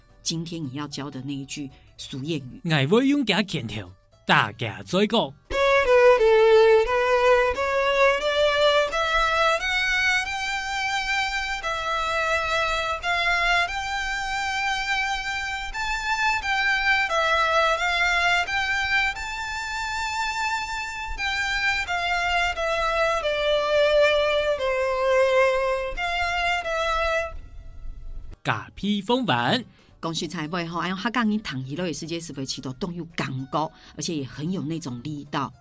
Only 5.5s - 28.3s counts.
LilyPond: \new Staff \with { instrumentName = "violin" } { \time 4/4 \tempo 4 = 88 cis''8 b'8 a'4 b'4 cis''4 | d''4 e''4 fis''4 g''4~ | g''4 e''2 f''4 | g''2. a''4 |
g''4 e''4 f''4 g''4 | a''2. g''4 | f''4 e''4 d''2 | c''2 f''4 e''4 | }